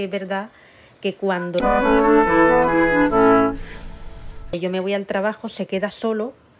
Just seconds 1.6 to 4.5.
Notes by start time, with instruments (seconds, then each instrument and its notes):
1.60 bassoon G#3, clarinet B3, oboe B4, flute D5
1.80 bassoon A3, clarinet C#4, flute C#5
2.02 clarinet D4, oboe A4
2.24 bassoon E3, clarinet E4, flute B4
2.46 clarinet B3
2.66 clarinet E4, oboe G#4
2.90 clarinet D4
3.09 bassoon A2, clarinet C#4, oboe E4, flute A4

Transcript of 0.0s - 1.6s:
es verdad que cuando